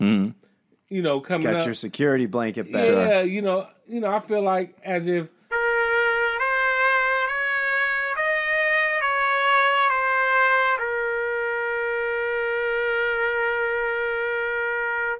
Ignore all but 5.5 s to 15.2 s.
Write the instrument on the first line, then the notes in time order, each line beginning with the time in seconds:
trumpet
5.51 A#4
6.39 C5
7.26 C#5
8.16 D#5
9.01 C#5
9.89 C5
10.79 A#4